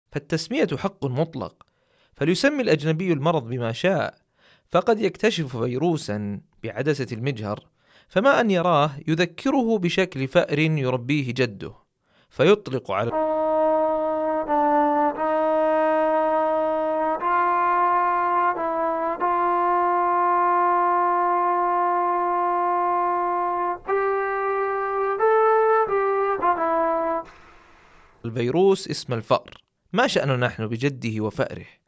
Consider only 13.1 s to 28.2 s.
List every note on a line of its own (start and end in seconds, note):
13.10 14.46 D#4
14.46 15.15 D4
15.15 17.19 D#4
17.19 18.55 F4
18.55 19.19 E4
19.19 23.79 F4
23.87 25.19 G4
25.19 25.87 A4
25.87 26.39 G4
26.41 26.56 F4
26.56 27.24 E4